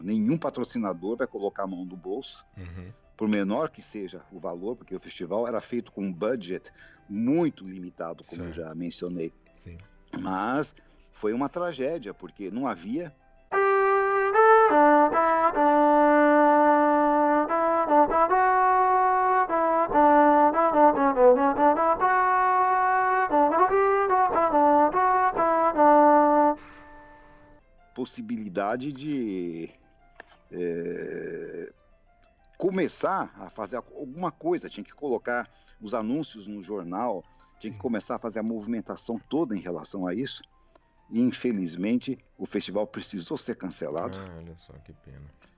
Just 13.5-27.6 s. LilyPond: \new Staff \with { instrumentName = "trombone" } { \time 4/4 \tempo 4 = 147 g'2 a'4 d'4 | e'4 d'2.~ | d'4.~ d'16 e'4 d'8 e'8 fis'16~ | fis'2~ fis'8. e'4 d'16~ |
d'4~ d'16 e'8 d'8 cis'8 b8 cis'8 d'16~ | d'16 e'8 fis'2.~ fis'16 | d'8 e'16 fis'16 g'4 fis'8 e'8 d'4 | fis'4 e'4 d'2 | }